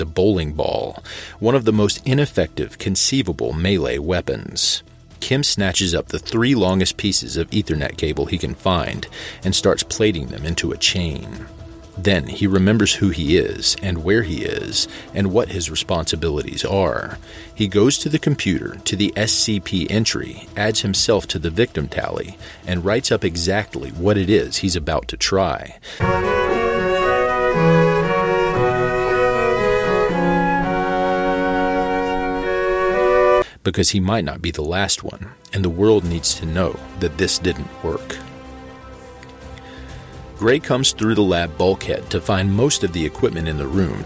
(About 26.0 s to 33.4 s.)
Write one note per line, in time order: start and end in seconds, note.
26.00 26.22 F#3
26.00 27.52 F#4
26.00 26.23 A#4
26.00 27.02 C#5
26.22 26.48 G#3
26.22 26.49 B4
26.52 26.77 A#3
26.52 27.28 C#5
26.77 27.02 F#3
27.02 27.54 B3
27.02 27.53 D#5
27.28 28.02 B4
27.52 28.04 E3
27.52 28.03 G#4
27.52 28.56 C#5
28.02 28.55 F#3
28.02 29.57 F#4
28.02 28.54 A#4
28.54 29.07 B2
28.54 30.59 B4
28.54 30.09 D#5
29.10 29.33 B3
29.33 29.59 A#3
29.57 29.84 G#3
29.57 30.08 G#4
29.85 30.11 F#3
30.11 30.62 F3
30.11 32.41 C#4
30.11 30.62 G#5
30.62 32.93 F#3
30.62 32.93 A#4
30.62 32.42 F#5
32.41 33.42 F#4
32.41 32.93 C#5
32.93 33.42 B3
32.93 33.42 B4
32.93 33.42 D5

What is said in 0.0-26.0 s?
a bowling ball, one of the most ineffective conceivable melee weapons. Kim snatches up the three longest pieces of Ethernet cable he can find and starts plaiting them into a chain. Then he remembers who he is and where he is and what his responsibilities are. He goes to the computer, to the SCP entry, adds himself to the victim tally, and writes up exactly what it is he's about to try,